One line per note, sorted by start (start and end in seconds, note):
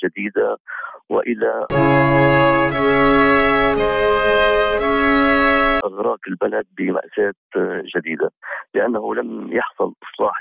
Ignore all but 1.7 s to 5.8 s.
1.70 2.73 C#3
1.70 2.74 E4
1.70 2.73 G#4
1.70 2.71 C#5
2.71 3.76 C#4
2.71 5.81 G#4
2.71 3.76 C#5
2.71 3.74 E5
3.76 4.79 G#3
3.76 4.81 C5
3.76 4.79 D#5
4.79 5.81 C#4
4.79 5.81 C#5
4.79 5.81 E5